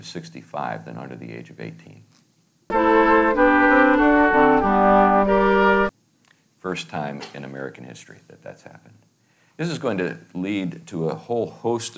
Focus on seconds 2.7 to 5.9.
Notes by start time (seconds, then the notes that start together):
2.70 A3 E4 A4 C5
3.33 B3 D4 G4 B4
3.68 C4
3.97 D4 F#4 A4
4.32 D3 C4
4.60 G3 B3 D4 G4
5.24 G4 A#4 D5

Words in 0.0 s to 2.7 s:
of 65 than under the age of 18.